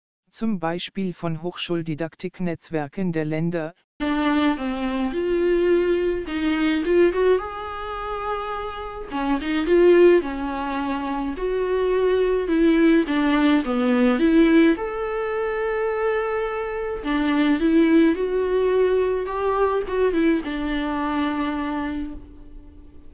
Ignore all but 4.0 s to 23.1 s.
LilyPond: \new Staff \with { instrumentName = "viola" } { \time 4/4 \tempo 4 = 106 d'4 c'4 f'2 | dis'4 f'8 fis'8 gis'2~ | gis'4 cis'8 dis'8 f'4 cis'4~ | cis'4 fis'2 e'4 |
d'4 b4 e'4 a'4~ | a'2. d'4 | e'4 fis'2 g'4 | fis'8 e'8 d'2. | }